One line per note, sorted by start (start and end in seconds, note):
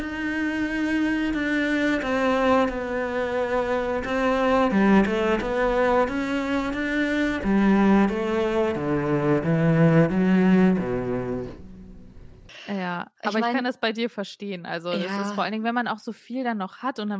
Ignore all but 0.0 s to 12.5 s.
0.00 1.33 D#4
1.33 2.01 D4
2.02 2.68 C4
2.68 4.03 B3
4.04 4.71 C4
4.71 5.05 G3
5.06 5.39 A3
5.40 6.08 B3
6.08 6.73 C#4
6.73 7.40 D4
7.43 8.08 G3
8.08 8.75 A3
8.75 9.42 D3
9.43 10.09 E3
10.09 10.77 F#3
10.78 11.45 B2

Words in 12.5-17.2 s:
Ja, aber ich, mein, ich kann das bei dir verstehen. Also, ja. das ist vor allen Dingen, wenn man auch so viel dann noch hat und dann